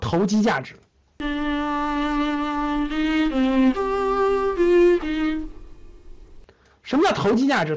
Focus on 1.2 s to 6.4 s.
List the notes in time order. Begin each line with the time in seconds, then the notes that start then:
1.20 D4
2.90 D#4
3.30 C4
3.75 G4
4.56 F4
5.02 D#4